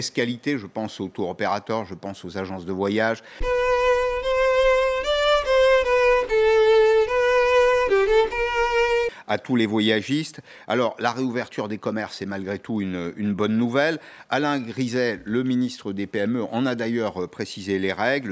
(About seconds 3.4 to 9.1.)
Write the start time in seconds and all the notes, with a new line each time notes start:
3.42 B4
4.22 C5
5.03 D5
5.45 C5
5.84 B4
6.29 A4
7.07 B4
7.88 G4
8.06 A4
8.31 A#4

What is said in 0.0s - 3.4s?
qualité. Je pense aux tour opérateurs, je pense aux agences de voyage,